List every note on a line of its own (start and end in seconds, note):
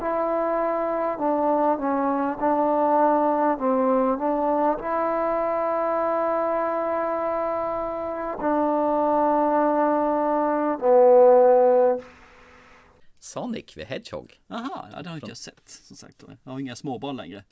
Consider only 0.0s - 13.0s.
0.00 1.18 E4
1.18 1.77 D4
1.77 2.37 C#4
2.39 3.57 D4
3.57 4.17 C4
4.17 4.77 D4
4.78 8.38 E4
8.40 10.78 D4
10.78 11.98 B3